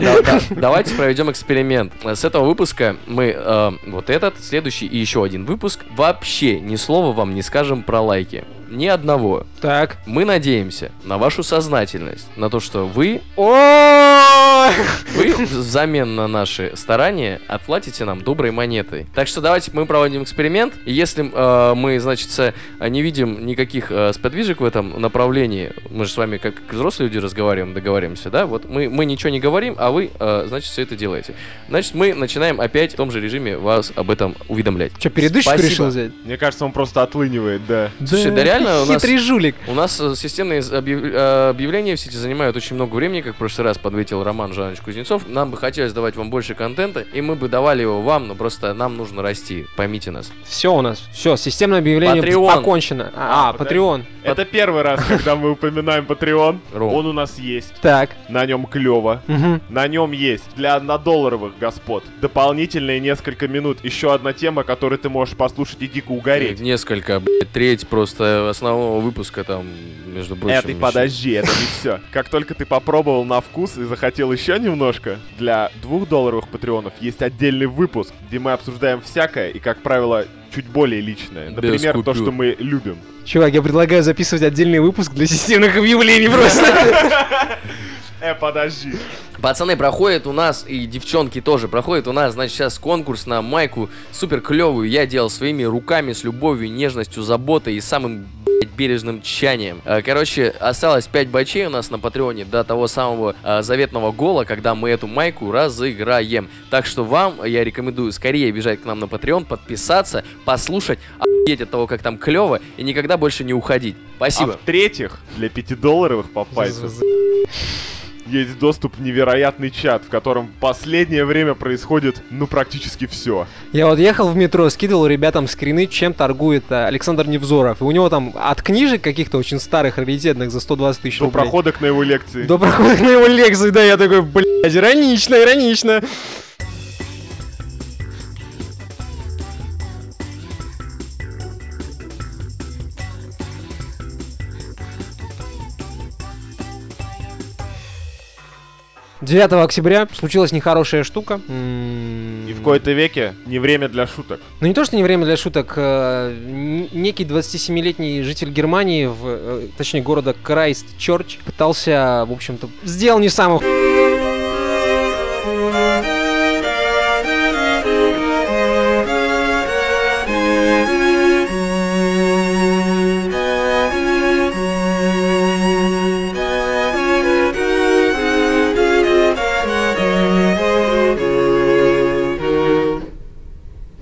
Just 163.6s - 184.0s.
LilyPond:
<<
  \new Staff \with { instrumentName = "violin" } { \time 4/4 \tempo 4 = 99 c''4 dis''2~ dis''8 f''8 | g''4 f''4 g''8 f''8 dis''4~ | dis''4 f''4 fis''4 gis''4~ | gis''4 ais''2. |
gis''2 ais''2~ | ais''4 gis''2 fis''4~ | fis''4 f''8 dis''8 f''8 fis''8 dis''4~ | dis''4 cis''2 ais'4 | }
  \new Staff \with { instrumentName = "violin" } { \time 4/4 g'4 c''2~ c''8 d''8 | dis''4 d''4 dis''4 gis'8 ais'8 | c''4 cis''2 c''4 | cis''1 |
dis''4 cis''2.~ | cis''4 dis''4 cis''8 b'8 ais'4 | gis'2 cis''2 | c''4 gis'2 fis'4 | }
  \new Staff \with { instrumentName = "viola" } { \time 4/4 dis'4 g'2 gis'4 | ais'2. dis'4 | gis'2 ais'4 dis'4 | f'4 fis'2.~ |
fis'4 f'4 fis'2~ | fis'2 f'4 fis'4 | dis'4 f'4 ais'2 | gis'8 fis'8 f'2 dis'4 | }
  \new Staff \with { instrumentName = "cello" } { \time 4/4 c'4. cis'8 c'8 ais8 gis4 | dis'4 ais4 dis'8 cis'8 c'8 ais8 | gis4 cis'4 ais4 gis4 | cis'4 fis2. |
b4 cis'4 fis2~ | fis4 b4 cis'4 dis'4 | c'4 cis'8 c'8 ais8 gis8 fis4 | gis4 cis2 dis4 | }
>>